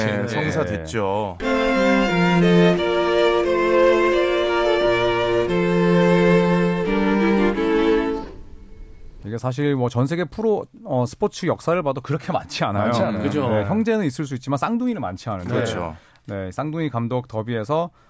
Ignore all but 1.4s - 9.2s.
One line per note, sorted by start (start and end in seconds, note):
1.40 1.74 A3
1.40 2.06 C4
1.40 2.08 C5
1.40 2.41 F5
1.74 2.08 G3
2.06 2.76 F3
2.06 6.83 F4
2.06 2.41 A#4
2.41 2.75 A4
2.41 2.75 D#5
2.76 3.44 A#3
2.76 3.43 A#4
2.76 3.45 D5
3.43 4.12 A3
3.43 4.45 C5
3.43 4.12 C5
4.12 4.80 A#3
4.12 5.47 D5
4.47 4.64 A#4
4.64 4.80 A4
4.80 5.47 A#2
4.80 5.48 A#4
5.47 6.83 F3
5.47 7.16 A4
5.47 6.84 C5
6.85 7.53 G3
6.85 7.20 D4
6.85 7.53 A#4
7.16 7.36 E4
7.16 7.33 G4
7.36 7.53 D4
7.36 7.54 F4
7.53 8.21 A3
7.53 8.22 C#4
7.53 8.23 E4
7.53 8.23 A4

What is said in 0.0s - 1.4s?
네. 성사 됐죠.